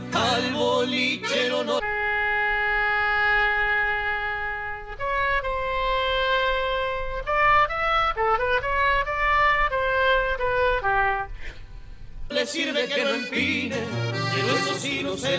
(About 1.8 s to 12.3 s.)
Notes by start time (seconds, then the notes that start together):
1.80 G#4
4.99 C#5
5.42 C5
7.25 D5
7.68 E5
8.16 A4
8.38 B4
8.61 C#5
9.05 D5
9.70 C5
10.38 B4
10.82 G4